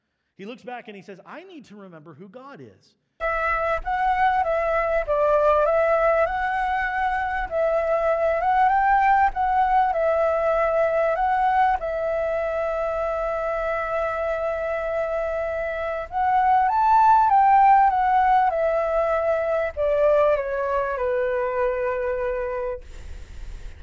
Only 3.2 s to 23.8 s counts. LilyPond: \new Staff \with { instrumentName = "flute" } { \time 4/4 \tempo 4 = 98 e''4 fis''4 e''4 d''4 | e''4 fis''2 e''4~ | e''8 fis''8 g''4 fis''4 e''4~ | e''4 fis''4 e''2~ |
e''1~ | e''4 fis''4 a''4 g''4 | fis''4 e''2 d''4 | cis''4 b'2. | }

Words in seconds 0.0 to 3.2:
He looks back and he says, I need to remember who God is,